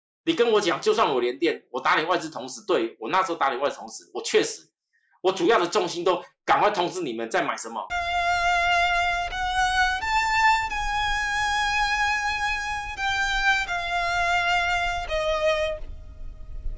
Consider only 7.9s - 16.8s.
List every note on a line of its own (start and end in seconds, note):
7.90 9.30 F5
9.31 10.01 F#5
10.01 10.69 A5
10.69 12.96 G#5
12.96 13.66 G5
13.67 15.06 F5
15.08 15.78 D#5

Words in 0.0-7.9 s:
你跟我讲，就算我连电，我打你外资同时，对我那时候打你外资同时，我确实，我主要的重心都赶快通知你们在买什么。